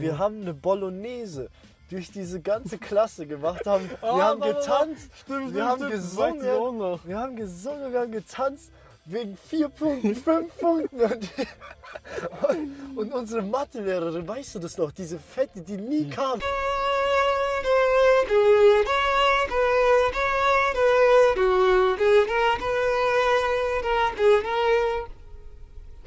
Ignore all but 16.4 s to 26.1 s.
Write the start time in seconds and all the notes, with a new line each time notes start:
16.40 C#5
17.63 C5
18.28 G#4
18.85 C#5
19.50 B4
20.13 C#5
20.74 B4
21.35 F#4
21.98 G#4
22.27 A#4
22.60 B4
23.82 A#4
24.17 G#4
24.44 A#4